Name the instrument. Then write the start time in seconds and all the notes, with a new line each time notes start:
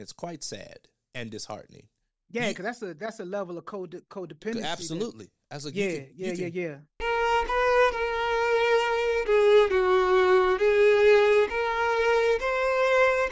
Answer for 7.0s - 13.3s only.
violin
7.00 A#4
7.48 B4
7.91 A#4
9.26 G#4
9.70 F#4
10.58 G#4
11.49 A#4
12.39 C5